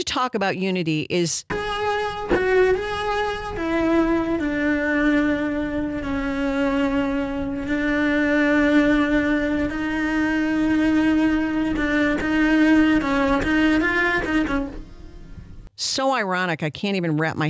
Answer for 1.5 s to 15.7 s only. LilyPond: \new Staff \with { instrumentName = "cello" } { \time 4/4 \tempo 4 = 146 gis'2 fis'4 gis'4~ | gis'4 e'2 d'4~ | d'2. cis'4~ | cis'2. d'4~ |
d'1 | dis'1~ | dis'4 d'4 dis'2 | cis'4 dis'4 f'4 dis'8 cis'8 | }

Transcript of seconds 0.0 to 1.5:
talk about unity is